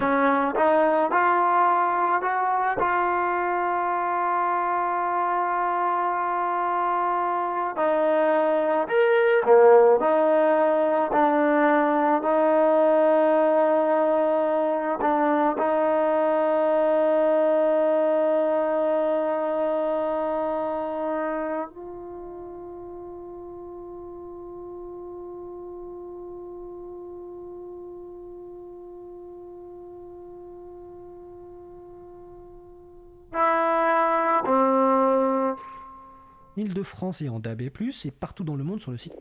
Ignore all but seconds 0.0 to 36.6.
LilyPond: \new Staff \with { instrumentName = "trombone" } { \time 4/4 \tempo 4 = 54 cis'8 dis'8 f'4 fis'8 f'4.~ | f'2. dis'4 | ais'8 ais8 dis'4 d'4 dis'4~ | dis'4. d'8 dis'2~ |
dis'2.~ dis'8 f'8~ | f'1~ | f'1~ | f'2 e'4 c'4 | }